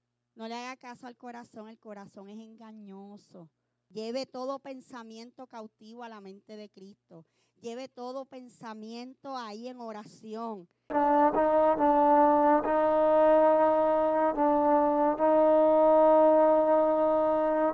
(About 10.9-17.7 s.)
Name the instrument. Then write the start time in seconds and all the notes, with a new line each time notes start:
trombone
10.90 D4
11.34 D#4
11.77 D4
12.64 D#4
14.34 D4
15.17 D#4